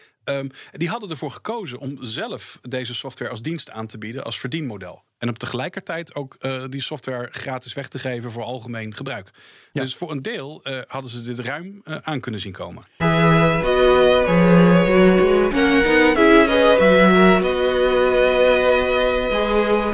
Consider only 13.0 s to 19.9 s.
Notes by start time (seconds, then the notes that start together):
13.00 E3 G#4 B4 E5
13.62 B3 F#4 D#5
14.25 F3 G#4 C#5
14.86 F#3 F#4
15.20 G#3
15.51 A#3 C#4 A#4 F#5
15.84 B3 D#4
16.15 C#4 E4 G#4 E5
16.46 G#4 B4 D#5
16.77 F#3 F#4 E5
17.14 A#4
17.40 B3 B4 D#5
19.30 G#3 G#4